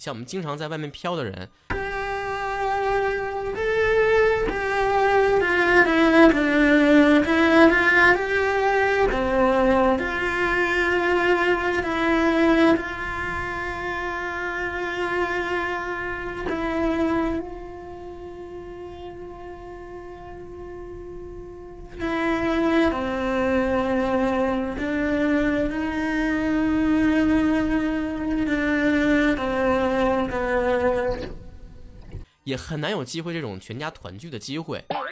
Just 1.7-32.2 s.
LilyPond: \new Staff \with { instrumentName = "cello" } { \time 4/4 \tempo 4 = 65 g'2 a'4 g'4 | f'8 e'8 d'4 e'8 f'8 g'4 | c'4 f'2 e'4 | f'1 |
e'4 f'2.~ | f'2 e'4 c'4~ | c'4 d'4 dis'2~ | dis'4 d'4 c'4 b4 | }